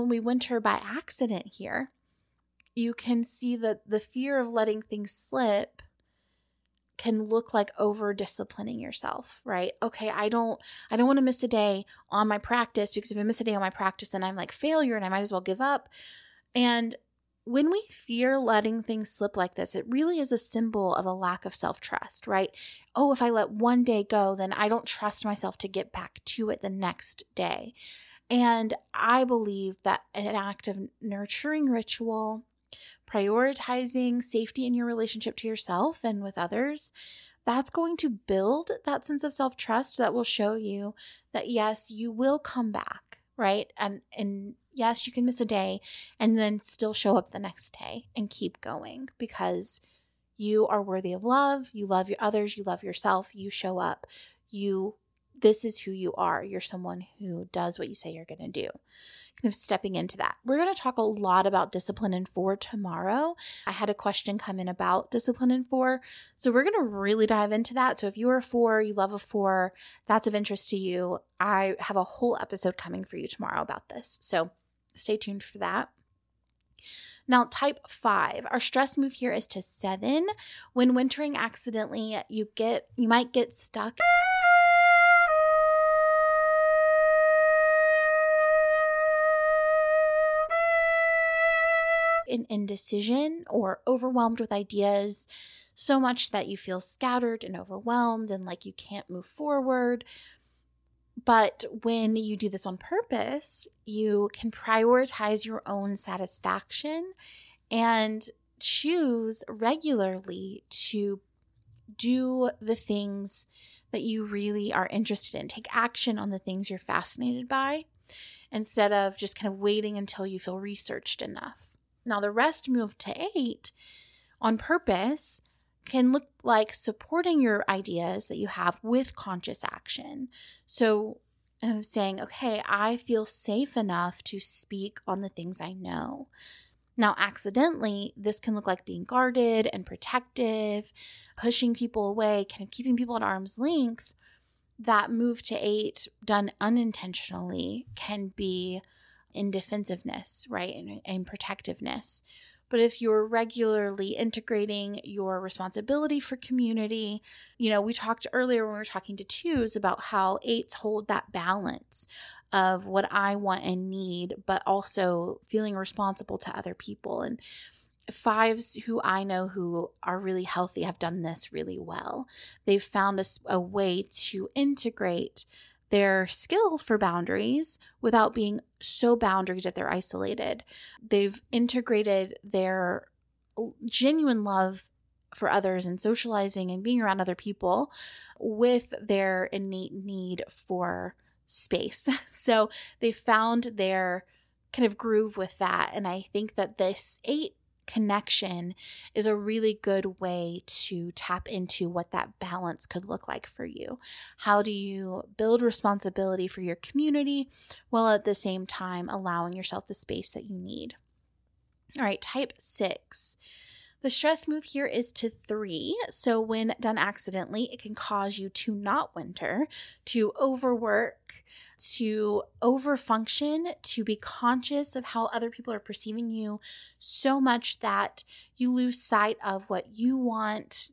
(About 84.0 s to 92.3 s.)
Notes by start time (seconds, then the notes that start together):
84.00 F5
84.21 F#5
84.42 F5
85.27 D#5
90.49 E5